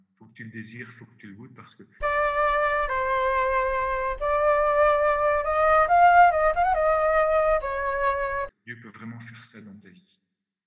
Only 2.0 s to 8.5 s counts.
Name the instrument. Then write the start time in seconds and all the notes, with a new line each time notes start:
flute
2.01 D5
2.88 C5
4.20 D5
5.44 D#5
5.88 F5
6.31 D#5
6.55 F5
6.63 F#5
6.74 D#5
7.61 C#5